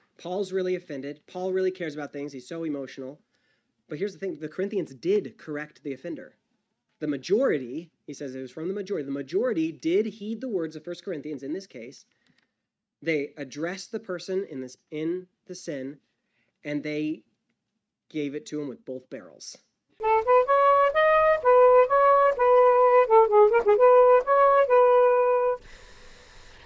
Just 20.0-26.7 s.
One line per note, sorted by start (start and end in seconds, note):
20.00 20.23 A4
20.24 20.45 B4
20.45 20.92 C#5
20.93 21.40 D#5
21.43 21.87 B4
21.87 22.34 C#5
22.36 23.06 B4
23.06 23.27 A4
23.27 23.50 G#4
23.50 23.62 A#4
23.65 23.76 G#4
23.76 24.23 B4
24.24 24.66 C#5
24.66 25.60 B4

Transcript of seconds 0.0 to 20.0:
Paul's really offended. Paul really cares about things. He's so emotional. But here's the thing the Corinthians did correct the offender. The majority, he says it was from the majority, the majority did heed the words of 1 Corinthians in this case. They addressed the person in this in the sin, and they gave it to him with both barrels.